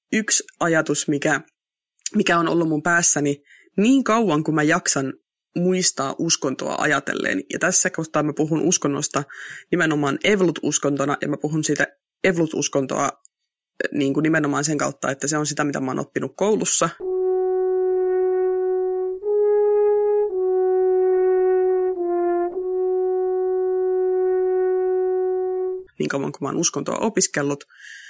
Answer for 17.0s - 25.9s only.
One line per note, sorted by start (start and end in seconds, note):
17.00 19.21 F#4
19.21 20.29 G#4
20.29 21.95 F#4
21.95 22.51 F4
22.52 25.85 F#4